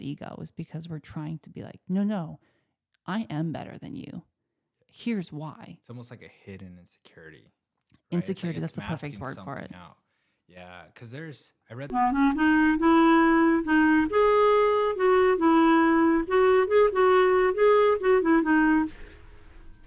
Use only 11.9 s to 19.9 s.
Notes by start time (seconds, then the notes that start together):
11.90 B3
12.11 C#4
12.34 D#4
12.78 E4
13.63 D#4
14.09 G#4
14.96 F#4
15.37 E4
16.27 F#4
16.67 G#4
16.92 F#4
17.54 G#4
18.00 F#4
18.22 E4
18.42 D#4